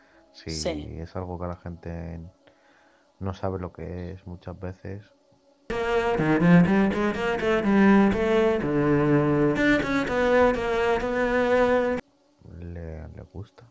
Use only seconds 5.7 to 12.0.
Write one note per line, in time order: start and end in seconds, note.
5.70 6.18 A#3
6.18 6.40 D#3
6.40 6.64 F3
6.66 6.90 G3
6.93 7.15 G#3
7.15 7.39 A#3
7.40 7.63 A3
7.63 8.11 G3
8.12 8.61 A3
8.62 9.56 D3
9.56 9.80 D4
9.82 10.06 C#4
10.07 10.54 B3
10.54 11.00 A#3
11.00 11.97 B3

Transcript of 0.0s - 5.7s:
Si es algo que a la gente no sabe lo que es muchas veces,